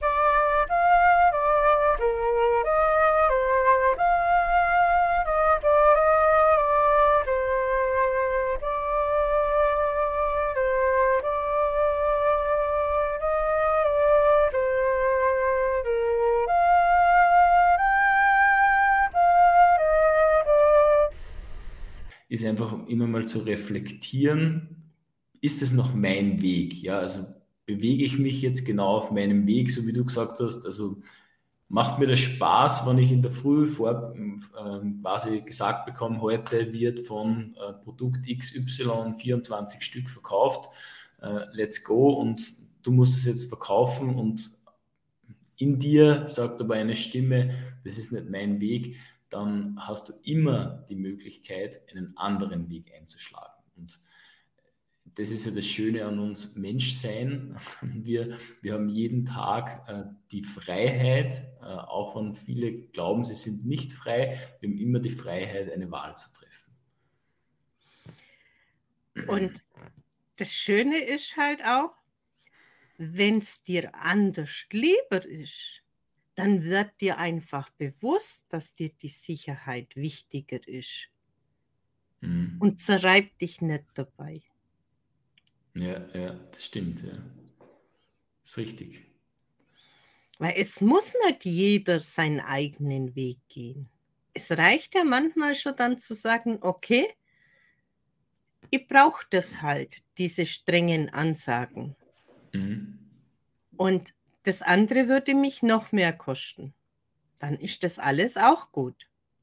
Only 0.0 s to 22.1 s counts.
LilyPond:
\new Staff \with { instrumentName = "flute" } { \time 4/4 \tempo 4 = 91 d''4 f''4 d''4 ais'4 | dis''4 c''4 f''2 | dis''8 d''8 dis''4 d''4 c''4~ | c''4 d''2. |
c''4 d''2. | dis''4 d''4 c''2 | ais'4 f''2 g''4~ | g''4 f''4 dis''4 d''4 | }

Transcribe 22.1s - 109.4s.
ist einfach immer mal zu reflektieren, ist es noch mein Weg? Ja, also bewege ich mich jetzt genau auf meinem Weg, so wie du gesagt hast, also macht mir das Spaß, wenn ich in der Früh vor, äh, quasi gesagt bekomme, heute wird von äh, Produkt XY 24 Stück verkauft, äh, let's go und du musst es jetzt verkaufen und in dir sagt aber eine Stimme, das ist nicht mein Weg, dann hast du immer die Möglichkeit, einen anderen Weg einzuschlagen. Und das ist ja das Schöne an uns Menschsein. Wir, wir haben jeden Tag äh, die Freiheit, äh, auch wenn viele glauben, sie sind nicht frei, wir haben immer die Freiheit, eine Wahl zu treffen. Und das Schöne ist halt auch, wenn es dir anders lieber ist, dann wird dir einfach bewusst, dass dir die Sicherheit wichtiger ist. Mhm. Und zerreibt dich nicht dabei. Ja, ja, das stimmt, ja. Das ist richtig. Weil es muss nicht jeder seinen eigenen Weg gehen. Es reicht ja manchmal schon dann zu sagen, okay, ich brauche das halt, diese strengen Ansagen. Mhm. Und das andere würde mich noch mehr kosten. Dann ist das alles auch gut.